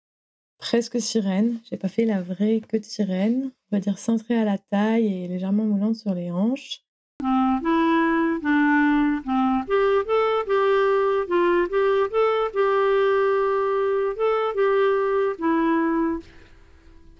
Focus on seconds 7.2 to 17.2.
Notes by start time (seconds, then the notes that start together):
7.20 C4
7.61 E4
8.40 D4
9.23 C4
9.67 G4
10.05 A4
10.46 G4
11.27 F4
11.69 G4
12.10 A4
12.53 G4
14.16 A4
14.54 G4
15.38 E4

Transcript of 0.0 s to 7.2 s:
presque sirène. J'ai pas fait la vraie queue de sirène. On va dire cintrée à la taille et légèrement moulante sur les hanches.